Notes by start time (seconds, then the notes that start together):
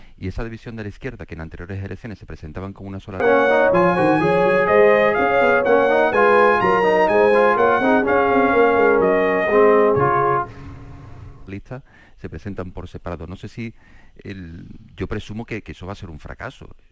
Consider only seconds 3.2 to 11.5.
3.20 A#3 C#4 C#5 F#5
3.49 D#4
3.72 F3 F4 G#5
3.94 D#3 F#4 C5
4.19 F3 G#4 C#5
4.44 F#3
4.67 G#3 C5 D#5
5.14 C#4 C#5 F5
5.40 B3
5.64 A#3 C#4 F#5
5.89 D#4
6.09 G#3 F4 B4 G#5
6.60 F#3 A#4 A#5
6.83 D#4
7.08 G#3 C5 G#5
7.34 F4
7.56 A#3 C#5 F#5
7.80 C4 D#4 G#4
8.03 C#4 F5
8.30 C4
8.52 A#3 A#4
8.76 G#3
9.00 F#3 D#5
9.47 G#3 C4 G#4
9.94 C#3 F4 C#5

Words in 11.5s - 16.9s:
lista, se presentan por separado. No sé si yo presumo que eso va a ser un fracaso